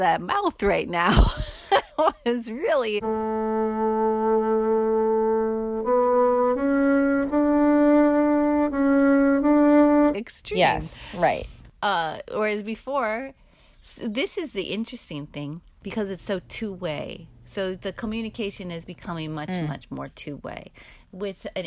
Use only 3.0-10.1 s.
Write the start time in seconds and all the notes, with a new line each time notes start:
3.01 A3
5.83 B3
6.55 C#4
7.30 D4
8.70 C#4
9.41 D4